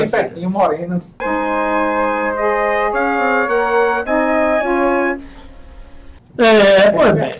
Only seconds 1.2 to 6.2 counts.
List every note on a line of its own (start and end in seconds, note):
1.20 2.93 G#3
1.20 2.34 D#4
1.20 2.90 C5
1.20 2.33 G#5
2.36 3.46 G#4
2.36 2.92 D#5
2.91 3.18 C#4
2.91 4.04 C#5
2.91 3.48 F5
3.18 3.47 C4
3.46 4.04 A#3
3.46 4.03 A#4
3.46 4.05 F#5
4.04 4.61 C4
4.04 4.61 D#4
4.04 4.60 D#5
4.04 5.19 G#5
4.60 5.18 C#4
4.60 5.17 F4
4.60 5.17 C#5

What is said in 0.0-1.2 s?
Bem pertinho, Morena.